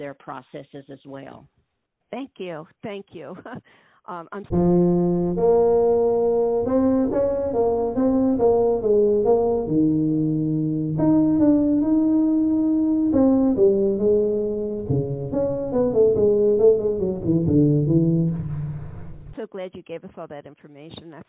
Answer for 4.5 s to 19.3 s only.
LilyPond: \new Staff \with { instrumentName = "tuba" } { \time 4/4 \tempo 4 = 139 f2 ais2~ | ais4 c'4 cis'4 ais4 | c'4 ais4 gis4 ais4 | dis2. dis'4 |
d'4 dis'2. | c'4 g4 gis2 | cis4 cis'4 b8 a8 gis4 | a8 gis8 fis8 e8 d4 e4 | }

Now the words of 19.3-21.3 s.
so glad you gave us all that information. That